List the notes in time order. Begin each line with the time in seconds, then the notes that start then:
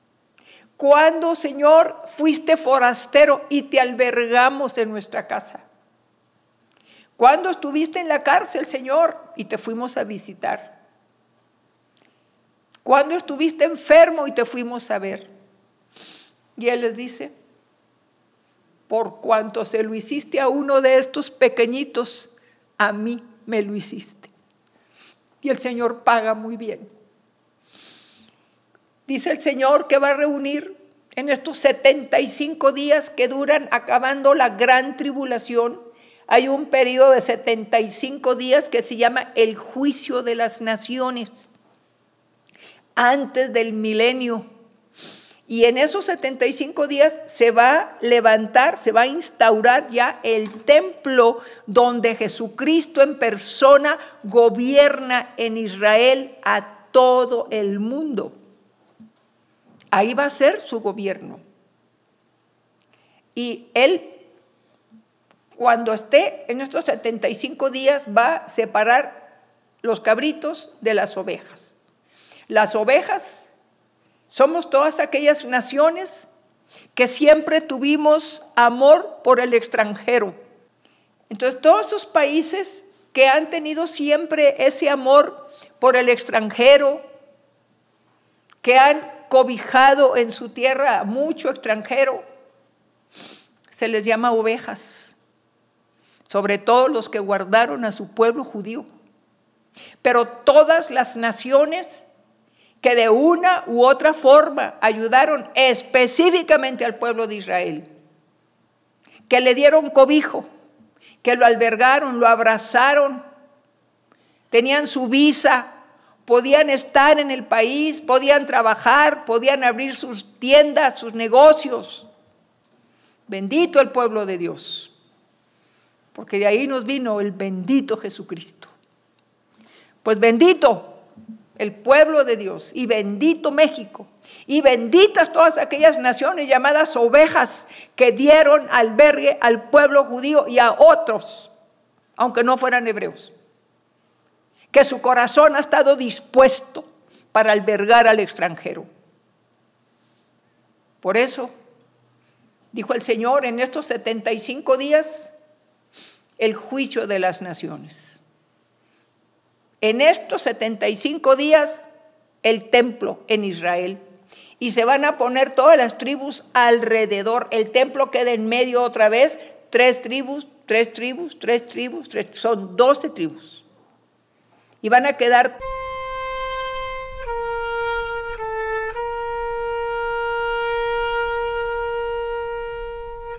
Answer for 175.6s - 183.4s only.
175.60 C5
177.26 A#4
178.38 A4
178.94 A#4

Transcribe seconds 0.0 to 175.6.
Cuando, Señor, fuiste forastero y te albergamos en nuestra casa? Cuando estuviste en la cárcel, Señor, y te fuimos a visitar? Cuando estuviste enfermo y te fuimos a ver? Y Él les dice, por cuanto se lo hiciste a uno de estos pequeñitos, a mí me lo hiciste y el Señor paga muy bien. Dice el Señor que va a reunir en estos 75 días que duran acabando la gran tribulación. Hay un periodo de 75 días que se llama el juicio de las naciones, antes del milenio. Y en esos 75 días se va a levantar, se va a instaurar ya el templo donde Jesucristo en persona gobierna en Israel a todo el mundo. Ahí va a ser su gobierno. Y él, cuando esté en estos 75 días, va a separar los cabritos de las ovejas. Las ovejas somos todas aquellas naciones que siempre tuvimos amor por el extranjero. Entonces, todos esos países que han tenido siempre ese amor por el extranjero, que han cobijado en su tierra mucho extranjero, se les llama ovejas, sobre todo los que guardaron a su pueblo judío. Pero todas las naciones que de una u otra forma ayudaron específicamente al pueblo de Israel, que le dieron cobijo, que lo albergaron, lo abrazaron, tenían su visa, podían estar en el país, podían trabajar, podían abrir sus tiendas, sus negocios. Bendito el pueblo de Dios, porque de ahí nos vino el bendito Jesucristo. Pues bendito el pueblo de Dios, y bendito México, y benditas todas aquellas naciones llamadas ovejas que dieron albergue al pueblo judío y a otros, aunque no fueran hebreos, que su corazón ha estado dispuesto para albergar al extranjero. Por eso, dijo el Señor, en estos 75 días, el juicio de las naciones en estos 75 días el templo en Israel. Y se van a poner todas las tribus alrededor. El templo queda en medio otra vez. Tres tribus, tres tribus, tres tribus, tres, son doce tribus. Y van a quedar